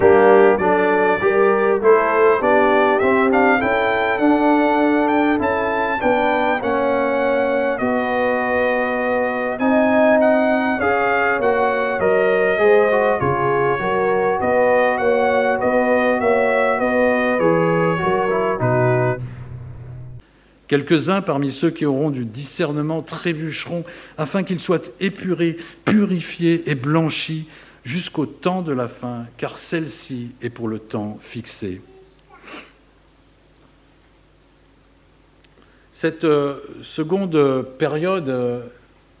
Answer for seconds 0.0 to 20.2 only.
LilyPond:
<<
  \new Staff \with { instrumentName = "trumpet" } { \time 4/4 \tempo 4 = 100 g'4 d''2 c''4 | d''4 e''8 f''8 g''4 fis''4~ | fis''8 g''8 a''4 g''4 fis''4~ | fis''4 dis''2. |
gis''4 fis''4 f''4 fis''4 | dis''2 cis''2 | dis''4 fis''4 dis''4 e''4 | dis''4 cis''2 b'4 | }
  \new Staff \with { instrumentName = "horn" } { \time 4/4 d'4 a'4 ais'4 a'4 | g'2 a'2~ | a'2 b'4 cis''4~ | cis''4 b'2. |
dis''2 cis''2~ | cis''4 c''4 gis'4 ais'4 | b'4 cis''4 b'4 cis''4 | b'2 ais'4 fis'4 | }
  \new Staff \with { instrumentName = "trombone" } { \time 4/4 ais4 d'4 g'4 e'4 | d'4 c'8 d'8 e'4 d'4~ | d'4 e'4 d'4 cis'4~ | cis'4 fis'2. |
dis'2 gis'4 fis'4 | ais'4 gis'8 fis'8 f'4 fis'4~ | fis'1~ | fis'4 gis'4 fis'8 e'8 dis'4 | }
  \new Staff \with { instrumentName = "tuba" } { \time 4/4 g4 fis4 g4 a4 | b4 c'4 cis'4 d'4~ | d'4 cis'4 b4 ais4~ | ais4 b2. |
c'2 cis'4 ais4 | fis4 gis4 cis4 fis4 | b4 ais4 b4 ais4 | b4 e4 fis4 b,4 | }
>>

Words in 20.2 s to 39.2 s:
Quelques-uns parmi ceux qui auront du discernement trébucheront, afin qu'ils soient épurés, purifiés et blanchis jusqu'au temps de la fin, car celle-ci est pour le temps fixé. Cette euh, seconde période euh,